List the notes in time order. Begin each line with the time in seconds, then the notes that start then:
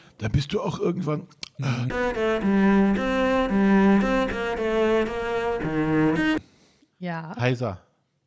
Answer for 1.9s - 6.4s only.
1.90 B3
2.14 A3
2.42 G3
2.97 C4
3.49 G3
4.01 C4
4.31 A#3
4.57 A3
5.06 A#3
5.63 D#3
6.16 D#4